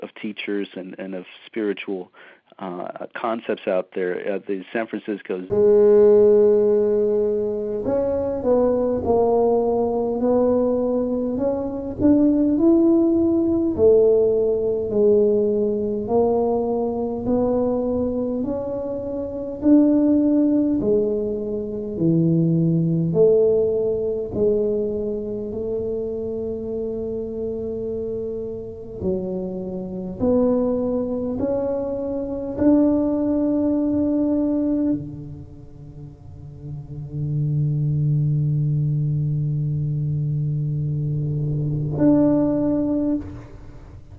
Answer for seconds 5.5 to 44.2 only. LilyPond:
\new Staff \with { instrumentName = "tuba" } { \time 4/4 \tempo 4 = 51 gis2 cis'8 b8 ais4 | b4 cis'8 d'8 e'4 a4 | gis4 ais4 b4 cis'4 | d'4 gis4 e4 a4 |
gis4 a2. | fis4 b4 cis'4 d'4~ | d'4 d2.~ | d2. d'4 | }